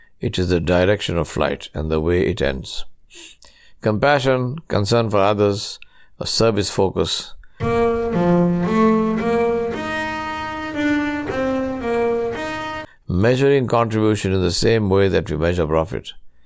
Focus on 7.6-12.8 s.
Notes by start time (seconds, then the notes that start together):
7.60 A#3
8.13 F3
8.66 A3
9.19 A#3
9.73 D#4
10.74 D4
11.30 C4
11.81 A#3
12.35 D#4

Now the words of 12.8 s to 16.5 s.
measuring contribution in the same way that we measure profit,